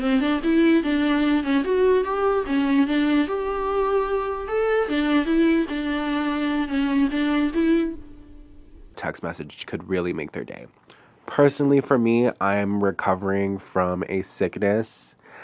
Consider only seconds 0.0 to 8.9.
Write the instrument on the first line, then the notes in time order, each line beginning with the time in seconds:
viola
0.00 C4
0.20 D4
0.43 E4
0.83 D4
1.43 C#4
1.64 F#4
2.04 G4
2.46 C#4
2.87 D4
3.27 G4
4.48 A4
4.88 D4
5.25 E4
5.69 D4
6.68 C#4
7.11 D4
7.54 E4